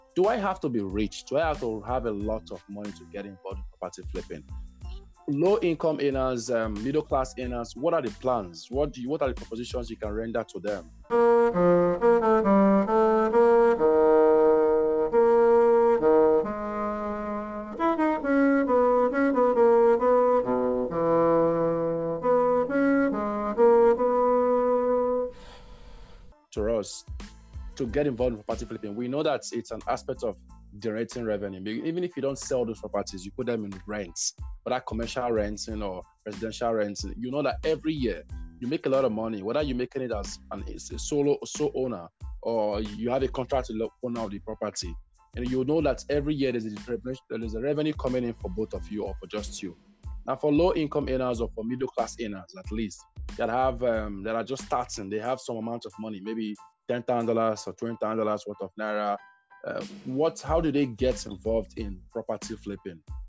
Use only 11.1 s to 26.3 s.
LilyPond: \new Staff \with { instrumentName = "bassoon" } { \time 4/4 \tempo 4 = 135 ais4 f4 ais8 a8 g4 | a4 ais4 dis2~ | dis4 ais2 dis4 | gis2. e'8 dis'8 |
cis'4 b4 cis'8 b8 ais4 | b4 b,4 e2~ | e4 b4 cis'4 gis4 | ais4 b2. | }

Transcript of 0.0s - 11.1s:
Do I have to be rich? Do I have to have a lot of money to get involved in property flipping? Low income earners, um, middle class earners, what are the plans? What do you, what are the propositions you can render to them,